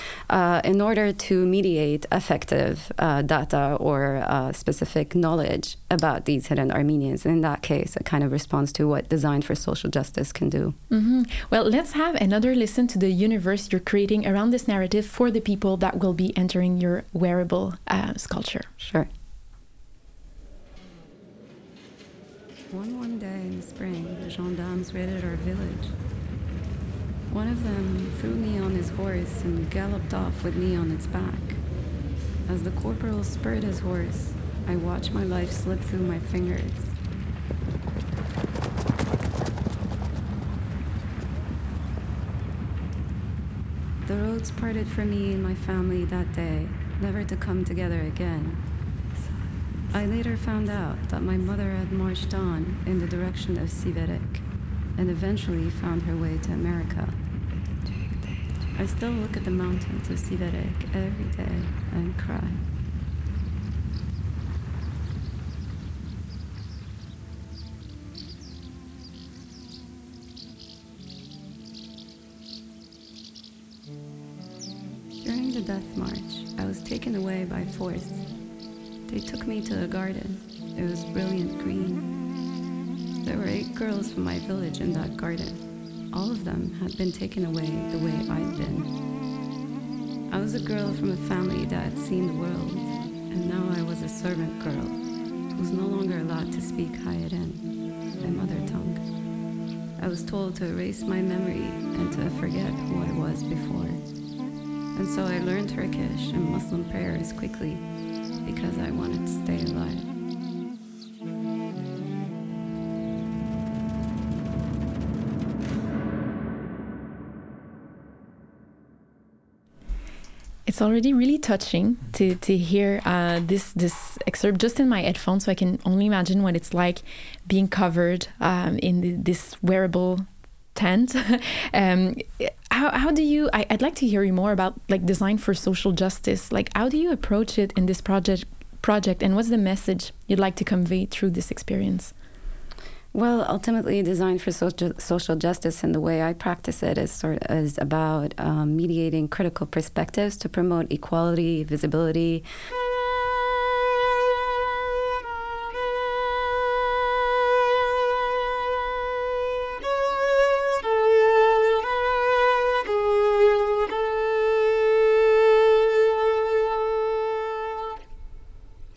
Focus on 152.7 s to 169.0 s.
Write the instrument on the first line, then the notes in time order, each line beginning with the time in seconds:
violin
152.70 B4
155.22 A#4
155.73 B4
159.82 C#5
160.82 A4
161.82 B4
162.86 G#4
163.90 A4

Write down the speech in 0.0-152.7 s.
uh, in order to mediate effective uh, data or uh, specific knowledge about these hidden Armenians. In that case, it kind of responds to what Design for Social Justice can do. hmm Well, let's have another listen to the universe you're creating around this narrative for the people that will be entering your wearable uh, sculpture. Sure. One one day in the spring, gendarmes raided our village. One of them threw me on his horse and galloped off with me on its back. As the corporal spurred his horse, I watched my life slip through my fingers. The roads parted for me and my family that day, never to come together again. I later found out that my mother had marched on in the direction of Siverek. and eventually found her way to America. I still look at the mountains of Siverek every day and cry. During the death march, I was taken away by force. They took me to a garden. It was brilliant green. There were eight girls from my village in that garden. All of them had been taken away the way I'd been. I was a girl from a family that had seen the world, and now I was a servant girl who was no longer allowed to speak Hayeran, my mother tongue. I was told to erase my memory and to forget who I was before. And so I learned Turkish and Muslim prayers quickly because I wanted to stay alive. It's already really touching to, to hear uh, this this excerpt just in my headphones, so I can only imagine what it's like being covered um, in the, this wearable tent. um, how, how do you? I, I'd like to hear you more about like design for social justice. Like, how do you approach it in this project? Project, and what's the message you'd like to convey through this experience? Well, ultimately, design for social, social justice and the way I practice it is sort of is about um, mediating critical perspectives to promote equality, visibility,